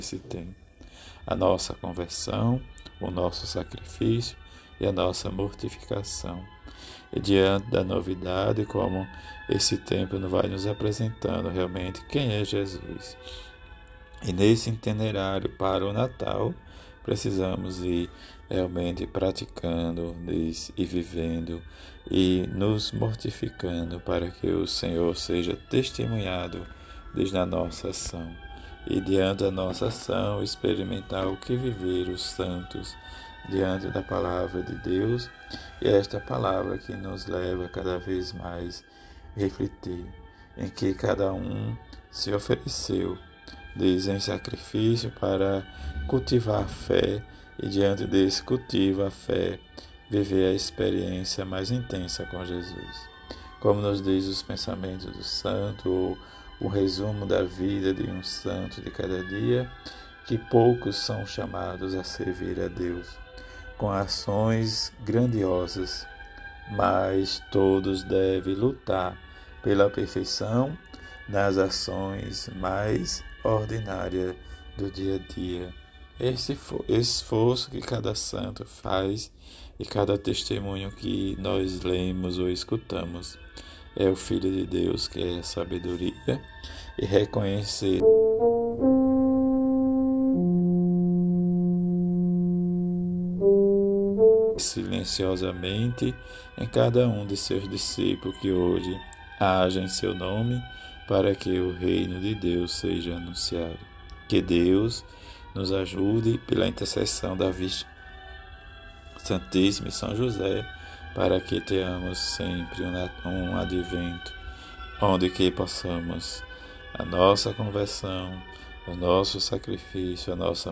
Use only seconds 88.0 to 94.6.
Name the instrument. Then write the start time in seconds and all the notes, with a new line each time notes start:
tuba
88.00 A3
88.39 A#3
88.80 C4
90.33 F3
93.40 G3
94.16 A3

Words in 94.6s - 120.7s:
silenciosamente em cada um de seus discípulos que hoje haja em seu nome para que o reino de Deus seja anunciado. Que Deus nos ajude pela intercessão da Virgem Santíssima e São José para que tenhamos sempre um advento onde que possamos a nossa conversão, o nosso sacrifício, a nossa